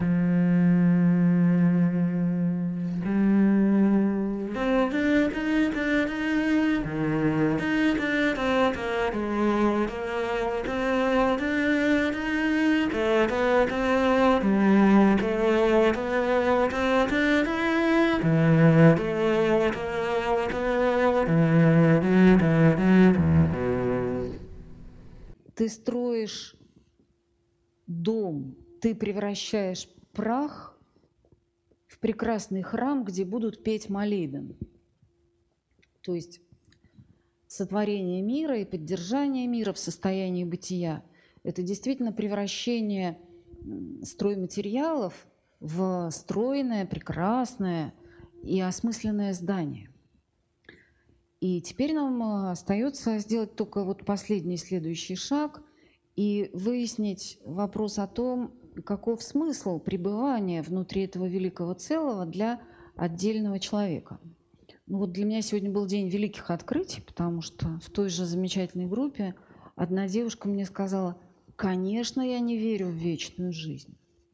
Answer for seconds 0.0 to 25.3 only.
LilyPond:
\new Staff \with { instrumentName = "cello" } { \time 4/4 \tempo 4 = 79 f1 | g2 c'8 d'8 dis'8 d'8 | dis'4 dis4 dis'8 d'8 c'8 ais8 | gis4 ais4 c'4 d'4 |
dis'4 a8 b8 c'4 g4 | a4 b4 c'8 d'8 e'4 | e4 a4 ais4 b4 | e4 fis8 e8 fis8 e,8 b,4 | }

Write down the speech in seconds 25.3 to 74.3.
ты строишь дом, ты превращаешь прах в прекрасный храм, где будут петь молебен. То есть сотворение мира и поддержание мира в состоянии бытия– это действительно превращение стройматериалов в стройное, прекрасное и осмысленное здание. И теперь нам э, остается сделать только вот последний следующий шаг и выяснить вопрос о том, каков смысл пребывания внутри этого великого целого для отдельного человека. Ну вот для меня сегодня был день великих открытий, потому что в той же замечательной группе одна девушка мне сказала, конечно, я не верю в вечную жизнь.